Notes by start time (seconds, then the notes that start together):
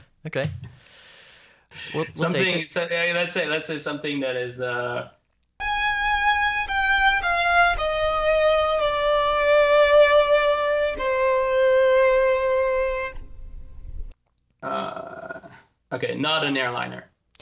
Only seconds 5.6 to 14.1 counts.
5.60 G#5
6.68 G5
7.22 F5
7.78 D#5
8.80 D5
10.98 C5